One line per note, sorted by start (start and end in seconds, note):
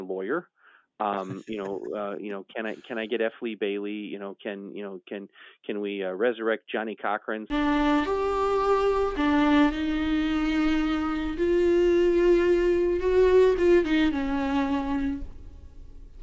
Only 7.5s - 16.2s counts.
7.50 8.05 D4
8.05 9.15 G4
9.16 9.71 D4
9.71 11.37 D#4
11.37 13.00 F4
13.00 13.55 F#4
13.58 13.84 F4
13.84 14.11 D#4
14.11 15.21 C#4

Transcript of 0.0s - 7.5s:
lawyer? Um, you know, uh, you know, can I can I get F. Lee Bailey? You know, can you know can can we uh, resurrect Johnnie Cochran